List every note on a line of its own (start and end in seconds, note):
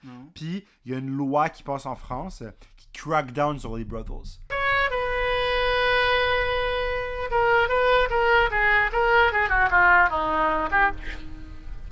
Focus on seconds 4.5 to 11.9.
4.50 4.90 C#5
4.90 7.30 B4
7.31 7.69 A#4
7.69 8.09 B4
8.10 8.50 A#4
8.51 8.91 G#4
8.92 9.32 A#4
9.32 9.49 G#4
9.49 9.69 F#4
9.70 10.09 F4
10.09 10.69 D#4
10.71 10.91 G4